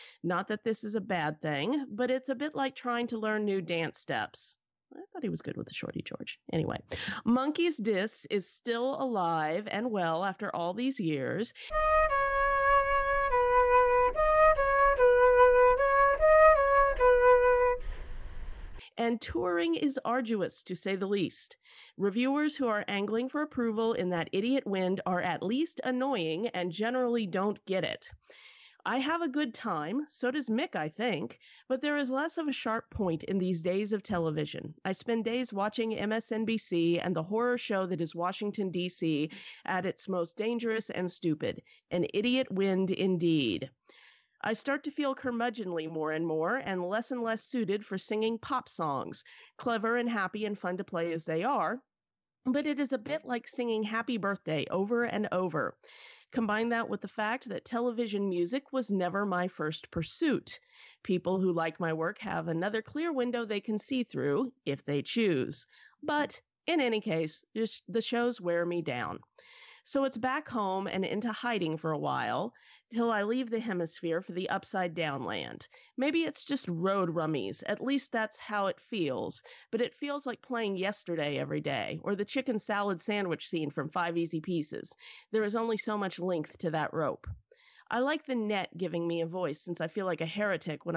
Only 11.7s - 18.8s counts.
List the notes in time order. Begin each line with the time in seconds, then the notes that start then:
11.70 D#5
12.09 C#5
13.30 B4
14.14 D#5
14.56 C#5
14.97 B4
15.76 C#5
16.19 D#5
16.55 C#5
16.98 B4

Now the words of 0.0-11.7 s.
Not that this is a bad thing, but it's a bit like trying to learn new dance steps. I thought he was good with the Shorty George. Anyway, Monkey's Dis is still alive and well after all these years,